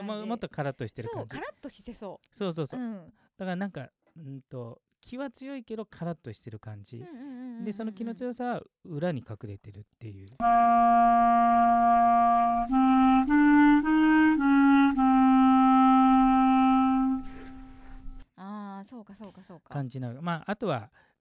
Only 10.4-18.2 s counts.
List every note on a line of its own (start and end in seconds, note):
10.40 12.66 A#3
12.68 13.25 C4
13.26 13.82 D4
13.82 14.36 D#4
14.36 14.93 C#4
14.94 17.20 C4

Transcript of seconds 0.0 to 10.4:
ももっとカラッとしてるそ感じ。うカラッとしてそそう。そうそうう、うん。だからなんかうんと気は強いけどカラッとしてる感じ、うんうんうんうんうんでその気の強さは裏に隠れてるっていう。